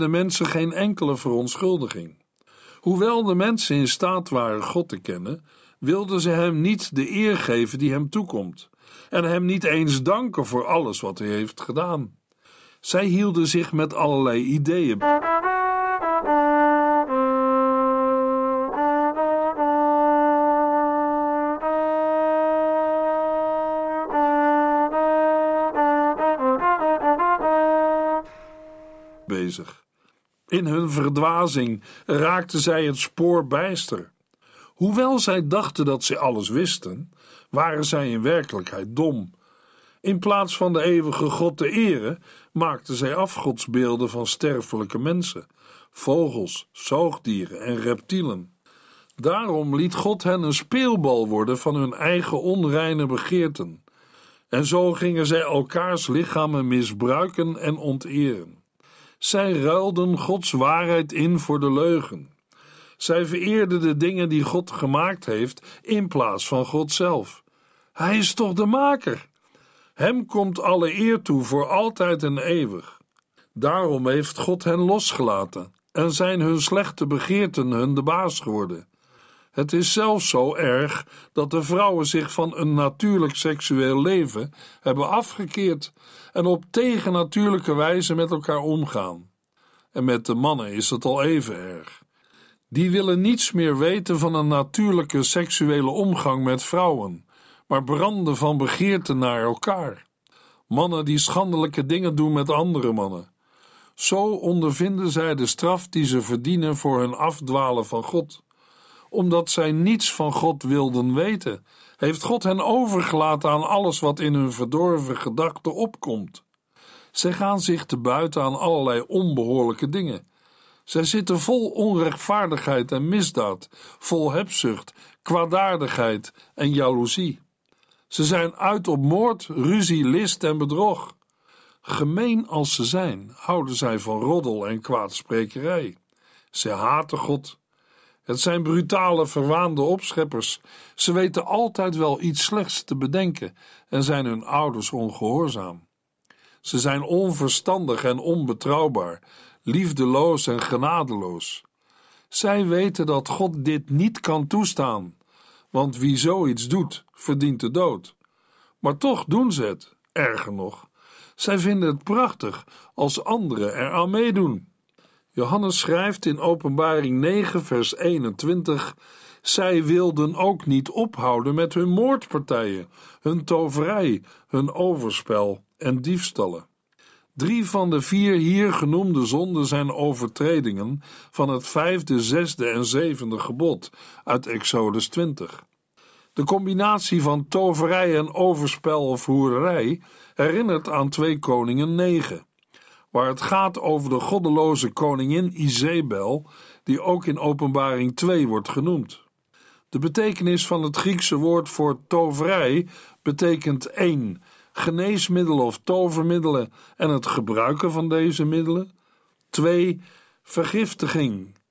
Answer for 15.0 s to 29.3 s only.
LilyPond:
\new Staff \with { instrumentName = "trombone" } { \time 4/4 \tempo 4 = 145 d'8 e'8 fis'4. e'8 d'4~ | d'4 c'2.~ | c'4 d'4 dis'4 d'4~ | d'1 |
dis'1~ | dis'2 d'2 | dis'2 d'4 dis'8 c'8 | f'8 dis'8 d'8 f'8 dis'2 | }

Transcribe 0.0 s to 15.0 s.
de mensen geen enkele verontschuldiging. Hoewel de mensen in staat waren God te kennen, wilden ze Hem niet de eer geven die Hem toekomt, en Hem niet eens danken voor alles wat Hij heeft gedaan. Zij hielden zich met allerlei ideeën